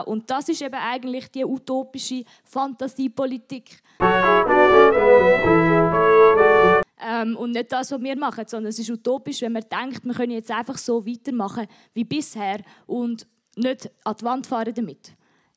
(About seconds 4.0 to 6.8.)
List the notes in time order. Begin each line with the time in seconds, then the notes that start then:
4.00 F#3 F#4 A4 C#5
4.23 E4 G#4
4.45 B3 D4 F#4 D5
4.71 A3 C#4
4.91 G#3 B3 B4 E5
5.17 F#3
5.43 E3 E4 A4
5.66 G#4
5.90 A3 A4 C#5
6.33 G#3 F#4 D5
6.61 F#3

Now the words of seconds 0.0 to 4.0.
Und das ist eben eigentlich die utopische Fantasiepolitik.